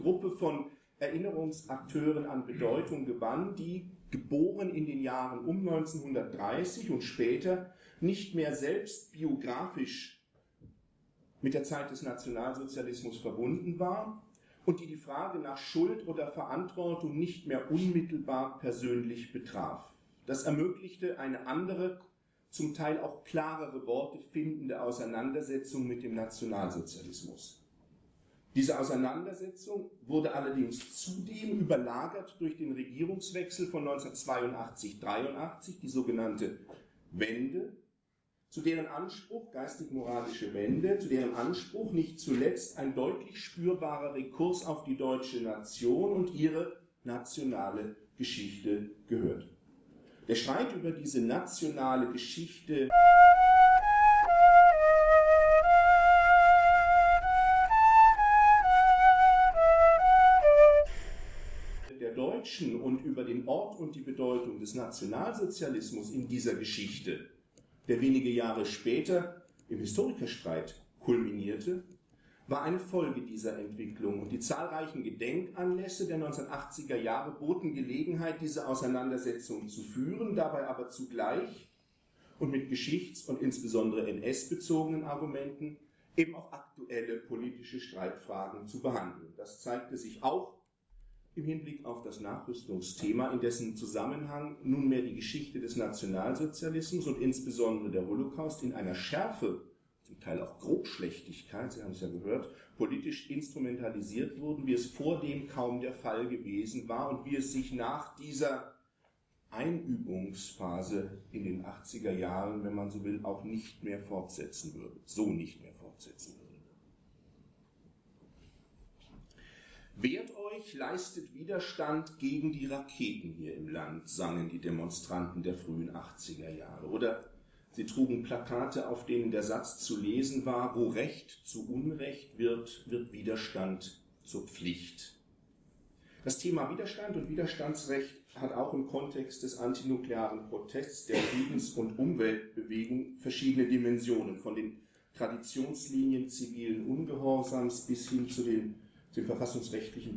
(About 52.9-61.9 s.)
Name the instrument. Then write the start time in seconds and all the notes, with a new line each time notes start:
flute
52.90 F5
53.33 F#5
53.80 G#5
54.26 F5
54.71 D#5
55.61 F5
57.21 F#5
57.69 A5
58.16 G#5
58.61 F#5
59.53 E5
59.98 F#5
60.42 D5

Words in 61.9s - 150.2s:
der Deutschen und über den Ort und die Bedeutung des Nationalsozialismus in dieser Geschichte, der wenige Jahre später im Historikerstreit kulminierte, war eine Folge dieser Entwicklung und die zahlreichen Gedenkanlässe der 1980er Jahre boten Gelegenheit, diese Auseinandersetzung zu führen, dabei aber zugleich und mit geschichts- und insbesondere NS-bezogenen Argumenten eben auch aktuelle politische Streitfragen zu behandeln. Das zeigte sich auch im Hinblick auf das Nachrüstungsthema, in dessen Zusammenhang nunmehr die Geschichte des Nationalsozialismus und insbesondere der Holocaust in einer Schärfe, zum Teil auch Grobschlechtigkeit, Sie haben es ja gehört, politisch instrumentalisiert wurden, wie es vor dem kaum der Fall gewesen war und wie es sich nach dieser Einübungsphase in den 80er Jahren, wenn man so will, auch nicht mehr fortsetzen würde, so nicht mehr fortsetzen würde. Wehrt euch, leistet Widerstand gegen die Raketen hier im Land, sangen die Demonstranten der frühen 80er Jahre. Oder sie trugen Plakate, auf denen der Satz zu lesen war, wo Recht zu Unrecht wird, wird Widerstand zur Pflicht. Das Thema Widerstand und Widerstandsrecht hat auch im Kontext des antinuklearen Protests der Friedens- und Umweltbewegung verschiedene Dimensionen, von den Traditionslinien zivilen Ungehorsams bis hin zu den, dem verfassungsrechtlichen